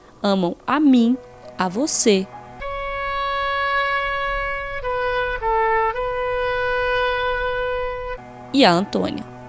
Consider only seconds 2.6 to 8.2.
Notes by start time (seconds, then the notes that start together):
2.60 C#5
4.82 B4
5.41 A4
5.93 B4